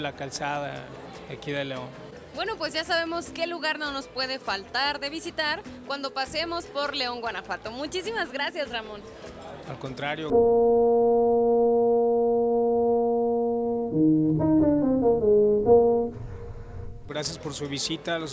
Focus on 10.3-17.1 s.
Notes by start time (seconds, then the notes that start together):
10.30 A#3
13.91 D#3
14.39 D#4
14.61 D4
14.81 C4
15.02 A#3
15.20 G#3
15.65 A#3